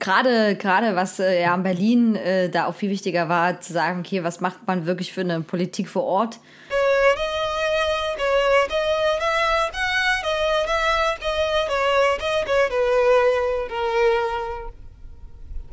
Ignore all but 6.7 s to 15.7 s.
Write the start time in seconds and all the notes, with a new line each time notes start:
6.70 C#5
7.16 D#5
8.18 C#5
8.69 D#5
9.20 E5
9.73 F#5
10.23 D#5
10.66 E5
11.21 D#5
11.68 C#5
12.20 D#5
12.46 C#5
12.70 B4
13.68 A#4